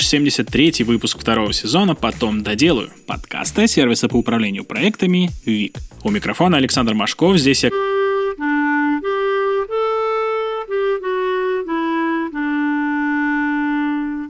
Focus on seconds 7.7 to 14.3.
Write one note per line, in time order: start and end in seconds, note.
7.70 8.36 G4
8.37 9.01 D4
9.01 9.67 G4
9.68 10.66 A4
10.67 11.00 G4
11.00 11.64 F#4
11.64 12.30 E4
12.31 14.29 D4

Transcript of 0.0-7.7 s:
73-й выпуск второго сезона «Потом доделаю» подкаста сервиса по управлению проектами ВИК. У микрофона Александр Машков. Здесь я,